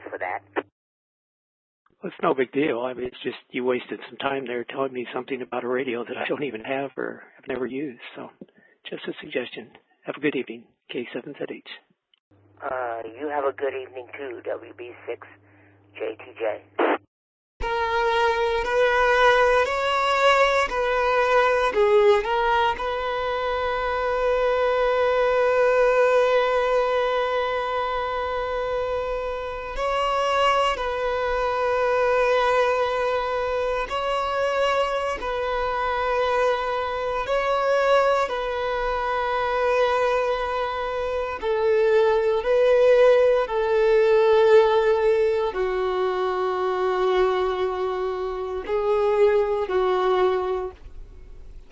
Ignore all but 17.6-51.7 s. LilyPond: \new Staff \with { instrumentName = "violin" } { \time 4/4 \tempo 4 = 58 ais'4 b'4 cis''4 b'4 | gis'8 ais'8 b'2.~ | b'2.~ b'8. cis''16~ | cis''8. b'2. cis''16~ |
cis''4 b'2 cis''4 | b'2. a'4 | b'4 a'2 fis'4~ | fis'2 gis'4 fis'4 | }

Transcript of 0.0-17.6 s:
for that. Well, it's no big deal. I mean, it's just you wasted some time there telling me something about a radio that I don't even have or have never used. So just a suggestion. Have a good evening. K7ZH. Uh, you have a good evening too, WB6JTJ.